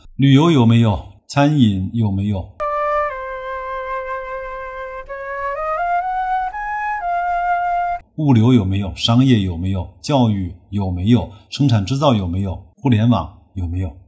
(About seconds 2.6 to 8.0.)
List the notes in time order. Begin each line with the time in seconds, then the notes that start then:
2.60 D5
3.09 C5
5.07 C#5
5.55 D#5
5.77 F5
6.01 F#5
6.52 G#5
7.00 F5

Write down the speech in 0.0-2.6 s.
旅游有没有？餐饮有没有？